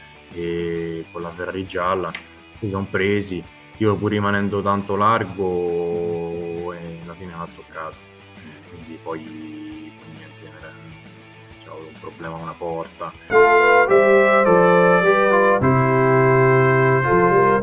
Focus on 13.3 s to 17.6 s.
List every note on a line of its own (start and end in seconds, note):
13.30 13.88 A3
13.30 13.87 F4
13.30 13.59 A4
13.30 13.88 F5
13.59 13.88 B4
13.87 14.46 G3
13.87 14.44 G4
13.87 15.03 C5
13.87 14.45 E5
14.45 15.02 F3
14.45 15.02 A4
14.45 15.60 D5
15.02 15.59 G3
15.02 15.31 G4
15.02 15.61 B4
15.31 15.60 F4
15.60 17.04 C3
15.60 17.03 E4
15.60 17.05 G4
15.60 17.62 C5
17.03 17.61 F4
17.03 17.34 A4
17.10 17.30 F3
17.30 17.58 G3
17.30 17.62 A#4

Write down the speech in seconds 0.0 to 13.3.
e con la Ferrari gialla si sono presi, io pur rimanendo tanto largo e alla fine mi ha toccato, quindi poi, poi niente, c'è un problema a una porta